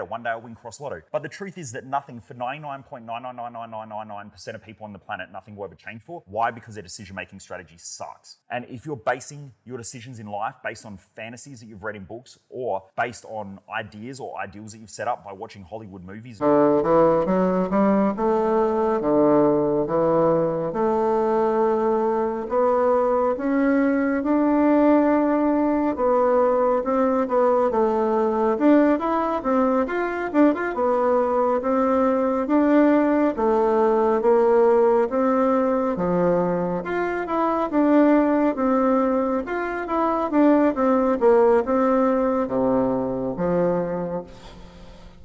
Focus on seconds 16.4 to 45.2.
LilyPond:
\new Staff \with { instrumentName = "bassoon" } { \time 4/4 \tempo 4 = 69 d8 e8 fis8 g8 a4 d4 | e4 a2 b4 | cis'4 d'2 b4 | c'8 b8 a4 d'8 e'8 c'8 f'8 |
d'16 f'16 b4 c'4 d'4 a8~ | a8 ais4 c'4 f4 f'8 | e'8 d'4 c'4 f'8 e'8 d'8 | c'8 ais8 c'4 c4 f4 | }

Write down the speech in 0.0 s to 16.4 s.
One day I'll win cross lotto. But the truth is that nothing for 99.9999999% of people on the planet, nothing will ever change for. Why? Because their decision making strategy sucks. And if you're basing your decisions in life based on fantasies that you've read in books or based on ideas or ideals that you've set up by watching Hollywood movies